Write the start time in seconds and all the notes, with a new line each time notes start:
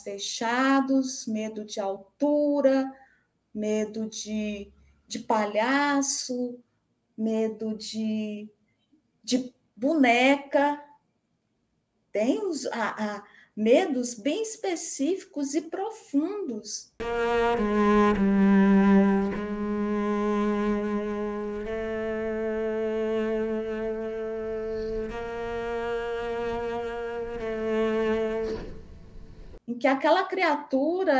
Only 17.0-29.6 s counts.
17.00 A#3
17.57 G#3
18.16 G3
19.34 G#3
21.65 A3
25.09 A#3
27.39 A3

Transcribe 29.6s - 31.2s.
em que aquela criatura